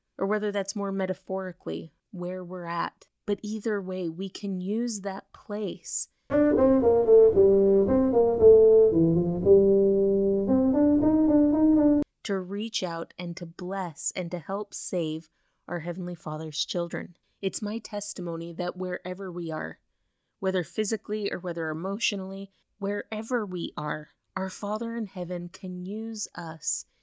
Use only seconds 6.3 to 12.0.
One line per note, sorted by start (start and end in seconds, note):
6.30 6.54 D4
6.57 6.82 C4
6.82 7.05 A#3
7.05 7.31 A3
7.35 7.87 G3
7.87 8.12 C4
8.12 8.38 A#3
8.39 8.91 A3
8.92 9.15 E3
9.15 9.41 F3
9.44 10.47 G3
10.47 10.73 C4
10.73 10.99 D4
11.02 11.27 D#4
11.27 11.52 D4
11.52 11.76 D#4
11.76 12.02 D4